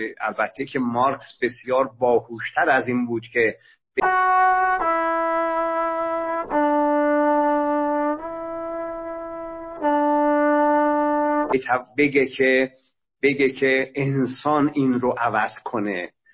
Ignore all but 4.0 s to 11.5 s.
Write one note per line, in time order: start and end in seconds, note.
4.02 4.80 F#4
4.80 6.47 E4
6.52 8.17 D4
8.17 9.81 E4
9.81 11.48 D4